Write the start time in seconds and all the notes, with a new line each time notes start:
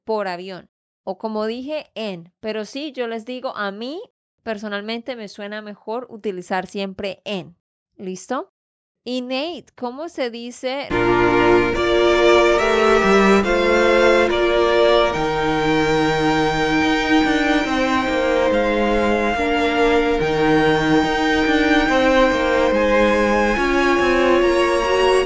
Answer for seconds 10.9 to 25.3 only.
10.90 A#2 D4 F4 A#4
11.73 A#3 F4 A#4 D5
12.58 A3 G4 E5
13.03 G3
13.43 A3 F4 C5 F5
14.28 A#3 A#4 D5
15.12 D#3 D#4 G5
16.81 D#4
17.24 D4
17.64 C4 C5
18.08 A#3
18.50 G#3 F5
19.34 A#3 D4 A#4
20.19 D#3 D#4 G5
21.03 D#4
21.45 D4
21.88 C4 C5
22.30 A#3
22.71 G#3 G#5
23.55 C#4 F4 C#5
23.99 C4
24.42 A#3 A#5
24.85 F#4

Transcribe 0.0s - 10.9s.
por avión. O como dije, en. Pero sí, yo les digo, a mí personalmente me suena mejor utilizar siempre en. ¿Listo? Y Nate, ¿cómo se dice,